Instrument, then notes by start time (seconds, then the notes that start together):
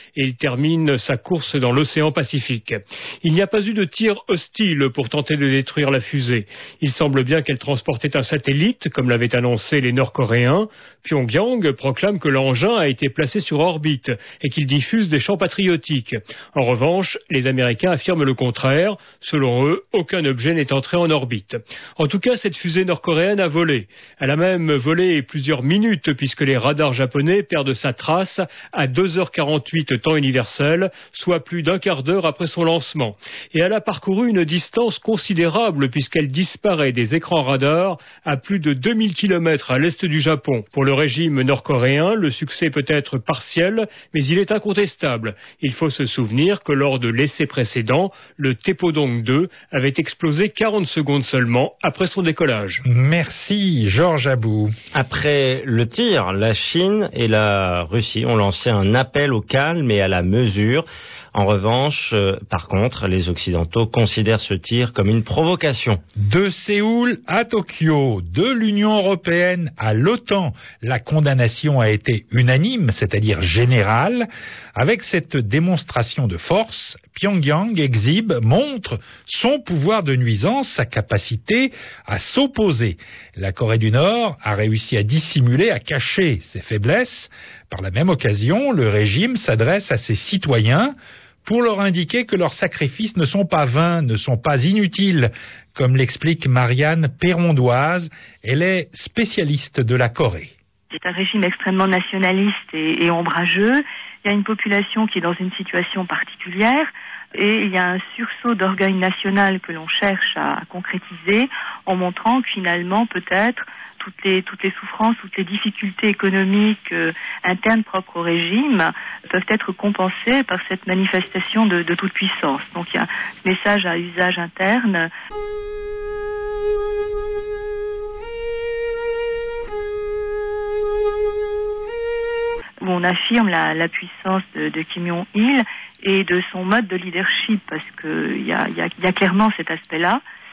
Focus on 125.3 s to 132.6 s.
viola
125.30 G#4
128.21 A#4
129.68 G#4
131.87 A#4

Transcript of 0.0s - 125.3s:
et il termine sa course dans l'océan Pacifique. Il n'y a pas eu de tir hostile pour tenter de détruire la fusée. Il semble bien qu'elle transportait un satellite, comme l'avaient annoncé les Nord-Coréens. Pyongyang proclame que l'engin a été placé sur orbite et qu'il diffuse des chants patriotiques. En revanche, les Américains affirment le contraire. Selon eux, aucun objet n'est entré en orbite. En tout cas, cette fusée nord-coréenne a volé. Elle a même volé plusieurs minutes puisque les radars japonais perdent sa trace à 2h48 temps universel, soit plus d'un quart d'heure après son lancement. Et elle a parcouru une distance considérable puisqu'elle disparaît des écrans radars à plus de 2000 km à l'est du Japon. Pour le régime nord-coréen, le succès peut être partiel, mais il est incontestable. Il faut se souvenir que lors de l'essai précédent, le Tepodong 2 avait explosé 40 secondes seulement après son décollage. Merci Georges Abou. Après le tir, la Chine et la Russie ont lancé un appel au calme et à la mesure. En revanche, euh, par contre, les Occidentaux considèrent ce tir comme une provocation. De Séoul à Tokyo, de l'Union européenne à l'OTAN, la condamnation a été unanime, c'est-à-dire générale. Avec cette démonstration de force, Pyongyang exhibe, montre son pouvoir de nuisance, sa capacité à s'opposer. La Corée du Nord a réussi à dissimuler, à cacher ses faiblesses. Par la même occasion, le régime s'adresse à ses citoyens pour leur indiquer que leurs sacrifices ne sont pas vains, ne sont pas inutiles, comme l'explique Marianne Perrondoise. Elle est spécialiste de la Corée. C'est un régime extrêmement nationaliste et, et ombrageux. Il y a une population qui est dans une situation particulière et il y a un sursaut d'orgueil national que l'on cherche à, concrétiser en montrant que finalement peut-être toutes les toutes les souffrances, toutes les difficultés économiques euh, internes propres au régime peuvent être compensées par cette manifestation de, toute puissance. Donc il y a un message à usage interne